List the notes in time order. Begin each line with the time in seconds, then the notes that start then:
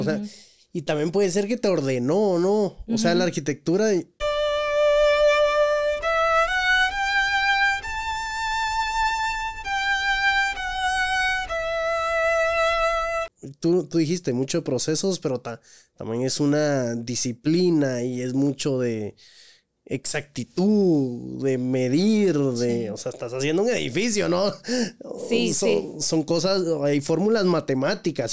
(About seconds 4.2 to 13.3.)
4.20 D5
6.02 E5
6.47 F#5
6.90 G5
7.82 A5
9.63 G5
10.56 F#5
11.48 E5